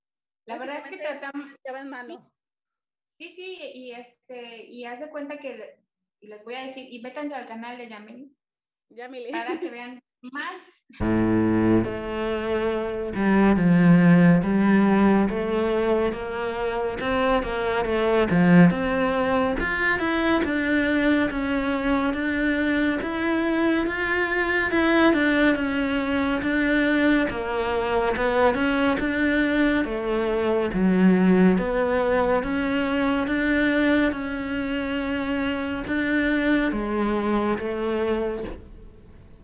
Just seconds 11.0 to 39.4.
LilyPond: \new Staff \with { instrumentName = "cello" } { \time 4/4 \tempo 4 = 70 a,4 a4. g8 f4 | g4 a4 ais4 c'8 ais8 | a8 f8 c'4 f'8 e'8 d'4 | cis'4 d'4 e'4 f'4 |
e'8 d'8 cis'4 d'4 ais4 | b8 cis'8 d'4 a4 fis4 | b4 cis'4 d'4 cis'4~ | cis'4 d'4 gis4 a4 | }